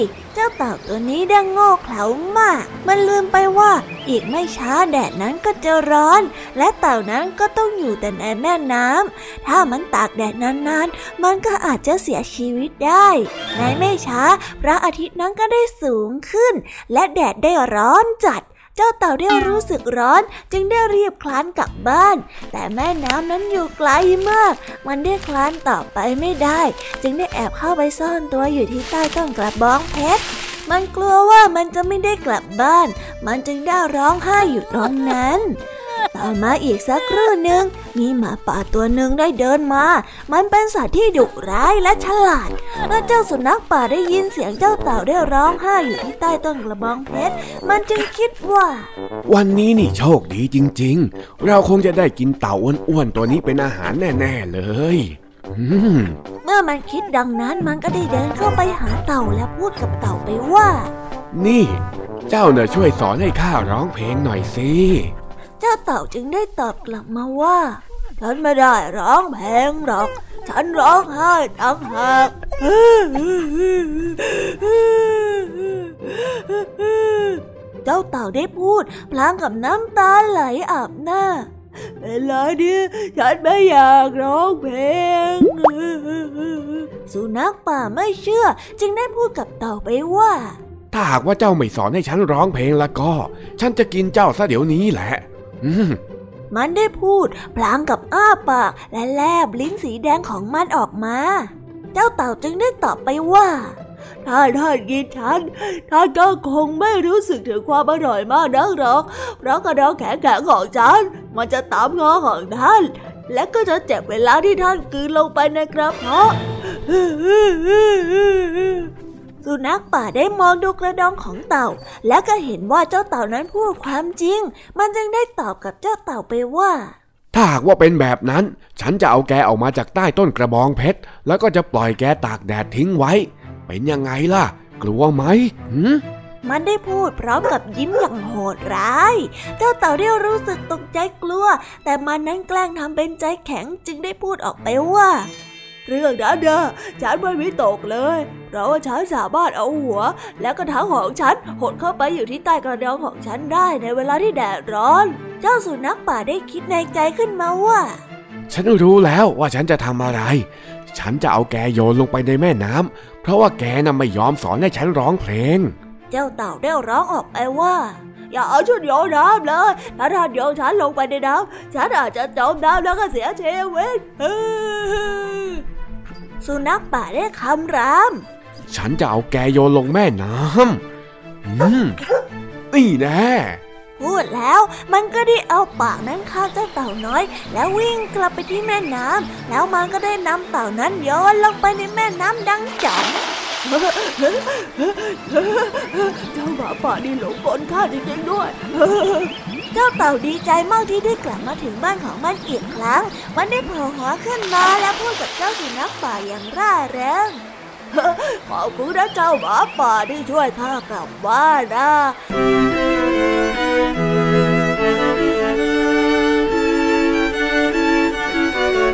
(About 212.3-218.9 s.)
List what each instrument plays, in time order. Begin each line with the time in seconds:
212.30 cello C3, viola C4, violin G4 E5
212.69 cello C4, viola E4, violin C5
212.93 cello B3
213.13 cello A3, violin F#5
213.53 cello B3, viola D#4, violin B4
213.92 cello E3, viola B3, violin G#4 E5
214.76 cello A3, viola C#4, violin A4
214.96 cello B3, viola D4
215.16 cello C#4, viola E4
215.34 cello A3, viola C#4
215.54 cello D4, viola D4, violin F#5
216.49 cello C#4, viola E4, violin A5
217.12 violin G5
217.30 cello D4, viola D4, violin F#5
217.72 cello C#4, viola E4, violin A5
218.11 cello D4, viola D4, violin F#5
218.32 cello C#4, viola E4
218.52 cello B3, viola F#4, violin D5
218.72 cello A3, violin C#5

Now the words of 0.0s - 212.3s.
เจ้าเต่าตัวนี้ดังโง่เขลามาก มันลืมไปว่าอีกไม่ช้าแดดนั้นก็จะร้อนและเต่านั้นก็ต้องอยู่แต่ในแม่น้ำ ถ้ามันตากแดดนานๆ มันก็อาจจะเสียชีวิตได้ในไม่ช้าพระอาทิตย์นั้นก็ได้สูงขึ้นและแดดได้ร้อนจัดจ้าเต่าได้รู้สึกร้อนจึงได้รีบคลานกลับบ้านแต่แม่น้ำนั้นอยู่ไกลมากมันได้คลานต่อไปไม่ได้จึงได้แอบเข้าไปซ่อนตัวอยู่ที่ใต้ต้นกระบองเพชรมันกลัวว่ามันจะไม่ได้กลับบ้านมันจึงได้ร้องไห้อยู่ตรงนั้นต่อมาอีกสักครู่หนึ่งมีหมาป่าตัวหนึ่งได้เดินมามันเป็นสัตว์ที่ดุร้ายและฉลาดเมื่อเจ้าสุนัขป่าได้ยินเสียงเจ้าเต่าได้ร้องไห้อยู่ที่ใต้ต้นกระบองเพชรมันจึงคิดว่าวันนี้นี่โชคดีจริง ๆ เราคงจะได้กินเต่าอ้วนๆตัวนี้เป็นอาหารแน่ๆเลยอืมเมื่อมันคิดดังนั้นมันก็ได้เดินเข้าไปหาเต่าและพูดกับเต่าไปว่านี่เจ้าเน่ะช่วยสอนให้ข้าร้องเพลงหน่อยสิเจ้าเต่าจึงได้ตอบกลับมาว่าฉันไม่ได้ร้องเพลงหรอกฉันร้องไห้ต่างหากเจ้าเต่าได้พูด พลางกับน้ำตาไหลอาบหน้าเป็นไรดิฉันไม่อยากร้องเพลงสุนัขป่าไม่เชื่อจึงได้พูดกับเต่าไปว่าถ้าหากว่าเจ้าไม่สอนให้ฉันร้องเพลงแล้วก็ฉันจะกินเจ้าซะเดี๋ยวนี้แหละมันได้พูดพลางกับอ้าปากและแลบลิ้นสีแดงของมันออกมาเจ้าเต่าจึงได้ตอบไปว่าถ้าท่านกินฉันท่านก็คงไม่รู้สึกถึงความอร่อยมากนักหรอกเพราะกระดองแข็งๆของฉันมันจะตามงอของท่านและก็จะเจ็บเวลาที่ท่านกืนลงไปในกระเพาะสุนัขป่าได้มองดูกระดองของเต่าและก็เห็นว่าเจ้าเต่านั้นพูดความจริงมันจึงได้ตอบกับเจ้าเต่าไปว่าถ้าหากว่าเป็นแบบนั้นฉันจะเอาแกออกมาจากใต้ต้นกระบองเพชร แล้วก็จะปล่อยแกตากแดดทิ้งไว้ไปเป็นยังไงล่ะกลัวไหมหืมมันได้พูดพร้อมกับยิ้มอย่างโหดร้ายเจ้าเต่าได้รู้สึกตกใจกลัวแต่มันนั้นแกล้งทำเป็นใจแข็งจึงได้พูดออกไปว่าเรื่องนั้นเด้อฉันไม่มีตกเลยเพราะว่าฉันสามารถเอาหัวและกระถางของฉันหดเข้าไปอยู่ที่ใต้กระดองของฉันได้ในเวลาที่แดดร้อนเจ้าสุนัขป่าได้คิดในใจขึ้นมาว่าฉันรู้แล้วว่าฉันจะทำอะไรฉันจะเอาแกโยนลงไปในแม่น้ำเพราะว่าแกน่ะไม่ยอมสอนให้ฉันร้องเพลงเจ้าเต่าได้ร้องออกไปว่าอย่าเอาฉันโยนน้ำเลย ถ้าท่านโยนฉันลงไปในน้ำฉันอาจจะจมน้ำแล้วก็เสียชีวิตเฮ้ยสุนัขป่าได้คำรามฉันจะเอาแกโยนลงแม่น้ำอืมนี่แน่พูดแล้วมันก็ได้เอาปากนั้นคาบเจ้าเต่าน้อยแล้ววิ่งกลับไปที่แม่น้ำแล้วมันก็ได้นำเต่านั้นโยนลงไปในแม่น้ำดังจ่องเจ้าหมาป่านี่หลงกลข้าจริงๆด้วยเจ้าเต่าดีใจมากที่ได้กลับมาถึงบ้านของมันอีกครั้งมันได้โผล่หัวขึ้นมาแล้วพูดกับเจ้าสุนัขป่าอย่างร่าเริงขอบคุณนะเจ้าหมาป่าที่ช่วยข้ากลับบ้านนะ